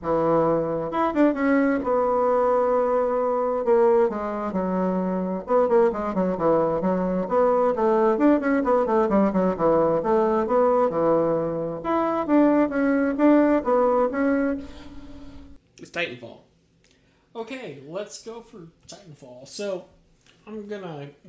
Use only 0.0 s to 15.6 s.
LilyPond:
\new Staff \with { instrumentName = "bassoon" } { \time 4/4 \tempo 4 = 132 e2 e'8 d'8 cis'4 | b1 | ais4 gis4 fis2 | b8 ais8 gis8 fis8 e4 fis4 |
b4 a4 d'8 cis'8 b8 a8 | g8 fis8 e4 a4 b4 | e2 e'4 d'4 | cis'4 d'4 b4 cis'4 | }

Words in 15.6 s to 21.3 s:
is Titanfall. Okay, let's go for Titanfall. So, I'm gonna.